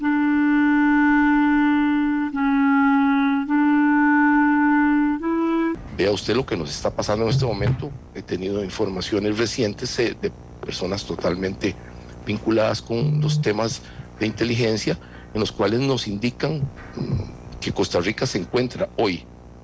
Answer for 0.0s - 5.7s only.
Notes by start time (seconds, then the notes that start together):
0.00 D4
2.32 C#4
3.46 D4
5.19 E4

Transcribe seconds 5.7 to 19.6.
Vea usted lo que nos está pasando en este momento. He tenido informaciones recientes eh, de personas totalmente vinculadas con los temas de inteligencia, en los cuales nos indican mm, que Costa Rica se encuentra hoy,